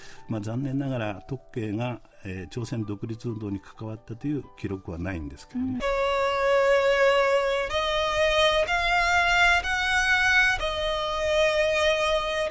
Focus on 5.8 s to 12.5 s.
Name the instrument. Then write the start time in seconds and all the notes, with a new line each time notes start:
violin
5.80 C#5
7.70 D#5
8.67 F5
9.63 F#5
10.59 D#5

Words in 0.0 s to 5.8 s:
まあ、残念ながら特慶が、えー、朝鮮独立運動に関わったという記録はないんですけどね。